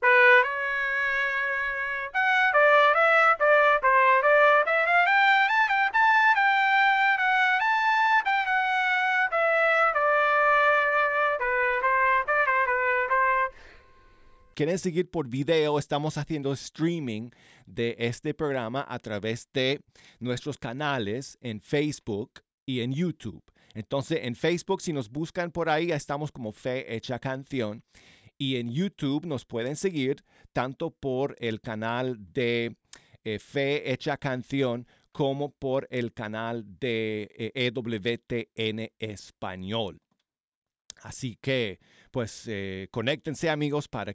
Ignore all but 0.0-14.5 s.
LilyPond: \new Staff \with { instrumentName = "trumpet" } { \time 4/4 \tempo 4 = 142 b'4 cis''2.~ | cis''4 fis''4 d''4 e''4 | d''4 c''4 d''4 e''8 f''8 | g''4 a''8 g''8 a''4 g''4~ |
g''4 fis''4 a''4. g''8 | fis''2 e''4. d''8~ | d''2. b'4 | c''4 d''8 c''8 b'4 c''4 | }